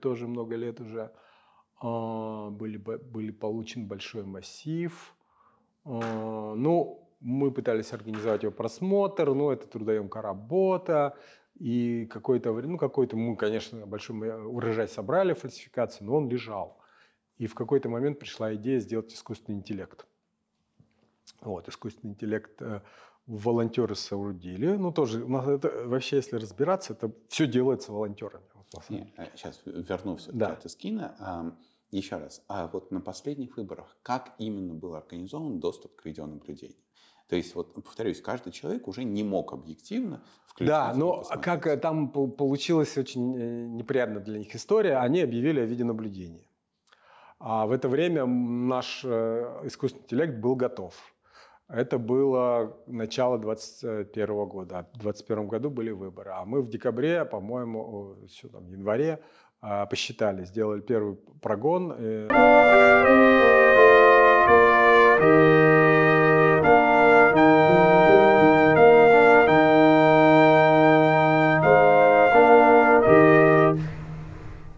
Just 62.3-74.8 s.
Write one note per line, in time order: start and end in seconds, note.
62.30 63.07 B3
62.30 62.66 D4
62.30 63.01 D5
62.30 63.04 F5
62.71 63.75 G4
63.01 63.39 C4
63.01 64.44 C5
63.01 64.47 D#5
63.39 63.75 A#3
63.75 64.46 A3
63.75 65.18 F4
64.47 65.18 A#3
64.47 71.62 A#4
64.47 65.18 D5
65.18 66.61 D#3
65.18 66.61 G4
65.18 66.62 D#5
66.61 67.31 A#3
66.61 67.31 D4
66.61 67.34 F5
67.31 67.66 D#3
67.31 69.10 D#4
67.31 68.75 G5
67.67 68.03 F3
68.07 68.38 G3
68.38 68.74 D#3
68.75 69.47 A#3
68.75 69.47 F5
69.11 69.45 D4
69.45 71.62 D#3
69.45 72.31 D#4
69.45 71.61 G5
71.62 72.32 G#3
71.62 72.34 C5
71.62 73.01 F5
72.32 73.03 A#3
72.32 73.04 D4
72.32 73.77 A#4
73.01 73.78 D#3
73.01 73.76 G4
73.01 73.73 D#5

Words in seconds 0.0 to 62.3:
то же много лет уже. А, были, были получен большой массив. Ну, мы пытались организовать его просмотр, но это трудоемкая работа. И какое-то время, ну какой-то, мы, конечно, большой урожай собрали фальсификации, но он лежал. И в какой-то момент пришла идея сделать искусственный интеллект. Вот, искусственный интеллект э, волонтеры соорудили. Ну, тоже, у нас это, вообще, если разбираться, это все делается волонтерами. Вот, Нет, сейчас верну все-таки Да. от Искина. Еще раз, а вот на последних выборах как именно был организован доступ к видеонаблюдению? То есть, вот, повторюсь, каждый человек уже не мог объективно включить Да, но как э, там по- получилась очень э, неприятная для них история, они объявили о видеонаблюдении. А в это время наш э, искусственный интеллект был готов. Это было начало 2021 года. В 2021 году были выборы. А мы в декабре, по-моему, в январе а, посчитали, сделали первый прогон,